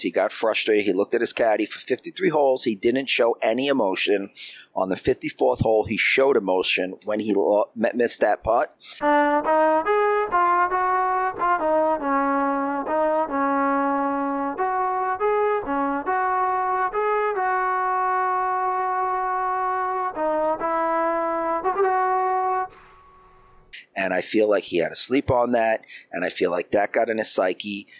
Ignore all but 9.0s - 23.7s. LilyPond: \new Staff \with { instrumentName = "trombone" } { \time 4/4 \tempo 4 = 140 d'4 dis'4 gis'4 f'4 | fis'4. f'8 dis'4 cis'4~ | cis'4 dis'4 cis'2~ | cis'4 fis'4. gis'4 cis'8~ |
cis'8 fis'2 gis'4 fis'8~ | fis'1~ | fis'2 dis'4 e'4~ | e'4. fis'16 g'16 fis'2 | }